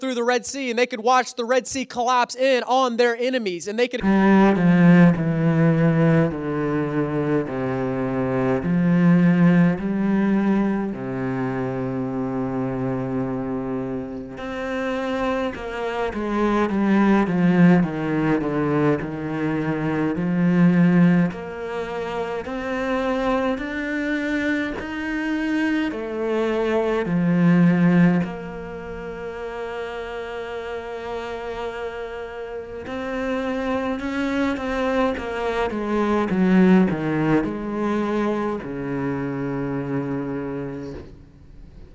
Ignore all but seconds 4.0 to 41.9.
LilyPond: \new Staff \with { instrumentName = "cello" } { \time 4/4 \tempo 4 = 52 g8 f8 e4 d4 c4 | f4 g4 c2~ | c4 c'4 ais8 gis8 g8 f8 | dis8 d8 dis4 f4 ais4 |
c'4 d'4 dis'4 a4 | f4 ais2.~ | ais4 c'4 cis'8 c'8 ais8 gis8 | fis8 dis8 gis4 cis2 | }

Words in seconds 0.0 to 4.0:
through the Red Sea and they could watch the Red Sea collapse in on their enemies and they could